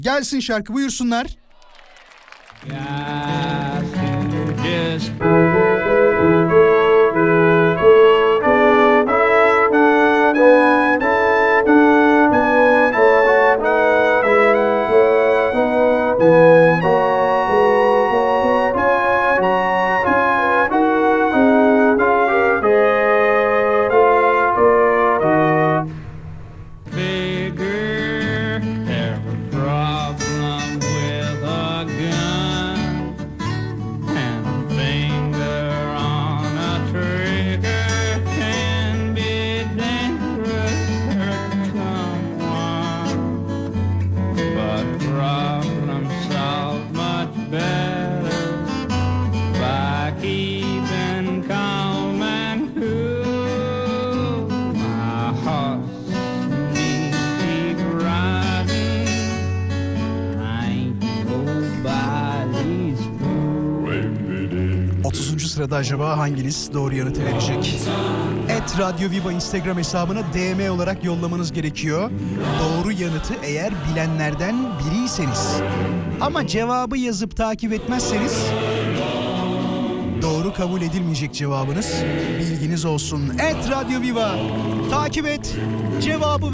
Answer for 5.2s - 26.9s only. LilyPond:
<<
  \new Staff \with { instrumentName = "trumpet" } { \time 4/4 \tempo 4 = 93 b'2 cis''4 b'4 | cis''4 d''4 e''4 fis''4 | gis''4 a''4 fis''4 gis''4 | a''4 fis''4 e''8 fis''4.~ |
fis''4 gis''4 ais''2~ | ais''4 gis''4 ais''4 gis''4 | fis''2 f''4 dis''4~ | dis''4 f''4 d''4 dis''4 | }
  \new Staff \with { instrumentName = "horn" } { \time 4/4 gis'8 a'8 b'8 gis'8 a'4 gis'4 | a'4 gis'4 a'2 | b'4 a'2 b'4 | cis''4 b'2 cis''4 |
b'2 cis''4 b'4 | cis''2.~ cis''8 b'8 | ais'4 gis'4. ais'8 c''4~ | c''2 ais'2 | }
  \new Staff \with { instrumentName = "trombone" } { \time 4/4 e'1~ | e'4 d'4 e'4 d'4 | b4 e'4 d'2 | e'8 fis'8 dis'4 e'2 |
dis'4 b4 fis'2~ | fis'4 f'4 fis'4 f'4 | fis'4 dis'4 f'8 g'8 gis'4~ | gis'4 f'2 fis'4 | }
  \new Staff \with { instrumentName = "tuba" } { \time 4/4 e8 fis8 gis8 e8 a4 e4 | a4 b4 cis'4 d'4~ | d'4 cis'4 d'4 b4 | a2 gis4 a4 |
b4 e4 ais4 gis4 | ais8 b8 cis'4 fis4 cis'4 | dis'4 c'4 cis'4 gis4~ | gis4 a4 ais4 dis4 | }
>>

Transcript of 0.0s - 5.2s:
Gelsin şarkı buyursunlar. just